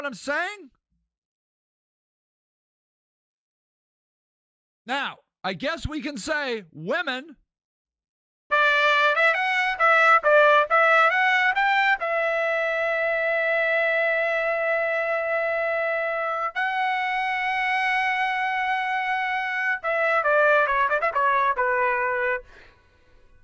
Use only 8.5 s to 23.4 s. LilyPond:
\new Staff \with { instrumentName = "trumpet" } { \time 4/4 \tempo 4 = 138 d''4. e''8 fis''4 e''4 | d''4 e''4 fis''4 g''4 | e''1~ | e''1~ |
e''2~ e''8 fis''4.~ | fis''1~ | fis''2 e''4 d''4 | cis''8 d''16 e''16 cis''4 b'2 | }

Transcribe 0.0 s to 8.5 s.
I'm saying? Now, I guess we can say women